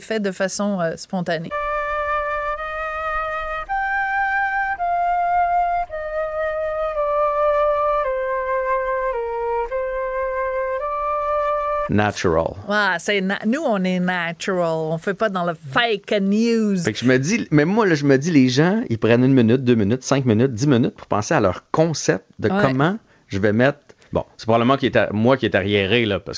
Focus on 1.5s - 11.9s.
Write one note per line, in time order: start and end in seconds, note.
1.50 2.56 D5
2.56 3.65 D#5
3.68 4.77 G5
4.77 5.86 F5
5.89 6.95 D#5
6.95 8.04 D5
8.04 9.12 C5
9.12 9.67 A#4
9.70 10.79 C5
10.79 11.88 D5